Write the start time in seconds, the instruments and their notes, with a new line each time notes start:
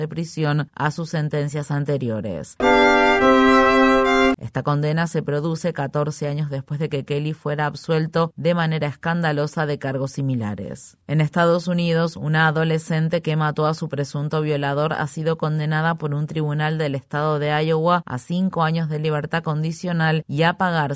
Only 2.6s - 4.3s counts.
2.60 tuba B3, trombone D4, trumpet G4, violin F5
3.19 trombone C4, tuba C4, violin E5
4.04 violin F5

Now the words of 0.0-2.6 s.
de prisión a sus sentencias anteriores.